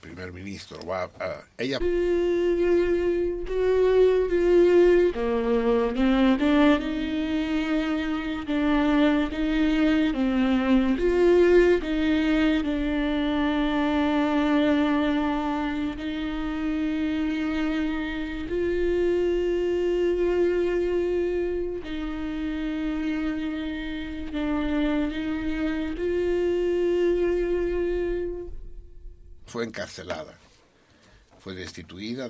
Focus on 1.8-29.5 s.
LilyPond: \new Staff \with { instrumentName = "viola" } { \time 4/4 \tempo 4 = 72 f'2 fis'4 f'4 | ais4 c'8 d'8 dis'2 | d'4 dis'4 c'4 f'4 | dis'4 d'2.~ |
d'4 dis'2. | f'1 | dis'2. d'4 | dis'4 f'2. | }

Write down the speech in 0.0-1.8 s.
primer ministro, ella